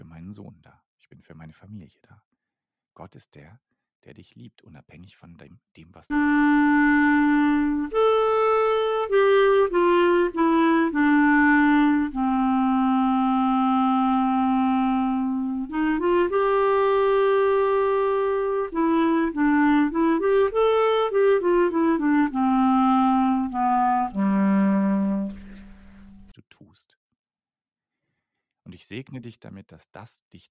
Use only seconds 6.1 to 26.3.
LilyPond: \new Staff \with { instrumentName = "clarinet" } { \time 4/4 \tempo 4 = 100 d'2. a'4~ | a'4 g'4 f'4 e'4 | d'2 c'2~ | c'1 |
dis'8 f'8 g'2.~ | g'4 e'4 d'4 e'8 g'8 | a'4 g'8 f'8 e'8 d'8 c'4~ | c'4 b4 g2 | }